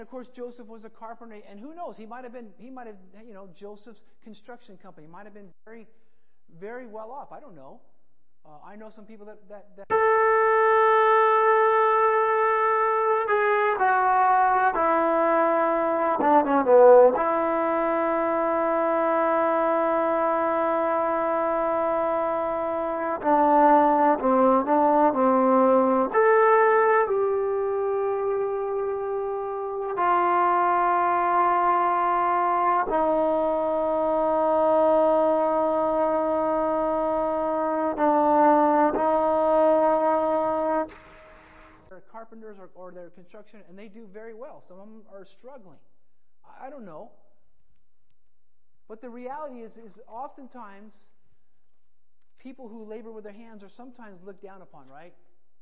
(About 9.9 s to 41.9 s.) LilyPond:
\new Staff \with { instrumentName = "trombone" } { \time 4/4 \tempo 4 = 62 a'2.~ a'8 gis'8 | fis'4 e'4. d'16 cis'16 b8 e'8~ | e'1~ | e'4.~ e'16 d'4 c'8 d'8 c'16~ |
c'8. a'4 g'2~ g'16~ | g'8. f'2. dis'16~ | dis'1~ | dis'4 d'4 dis'2 | }